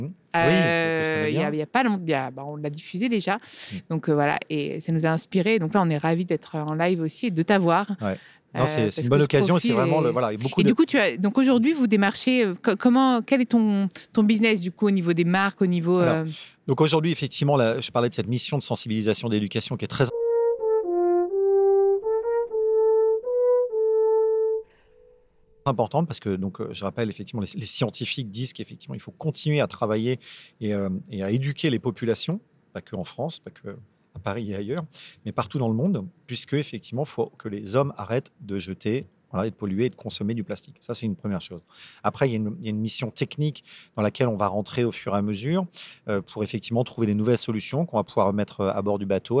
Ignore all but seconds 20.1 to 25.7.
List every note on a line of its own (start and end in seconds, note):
20.10 20.58 A#4
20.59 20.83 A4
20.83 21.28 F4
21.28 22.00 G4
22.02 22.23 A4
22.23 22.47 A#4
22.50 23.22 A4
23.23 23.69 B4
23.69 24.65 A4